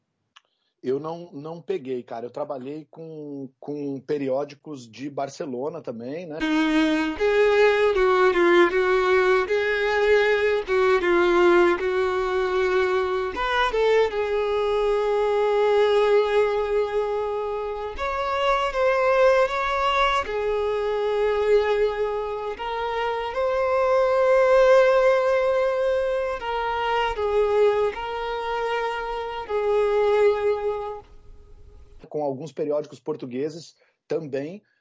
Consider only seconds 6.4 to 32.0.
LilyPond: \new Staff \with { instrumentName = "violin" } { \time 4/4 \tempo 4 = 78 dis'4 gis'4 fis'8 f'8 fis'4 | gis'4. fis'8 f'4 fis'4~ | fis'4 b'8 a'8 gis'2~ | gis'2. cis''4 |
c''4 cis''4 gis'2~ | gis'4 ais'4 c''2~ | c''2 ais'4 gis'4 | ais'2 gis'2 | }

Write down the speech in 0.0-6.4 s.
eu não, não peguei, cara. Eu trabalhei com, com periódicos de Barcelona também, né?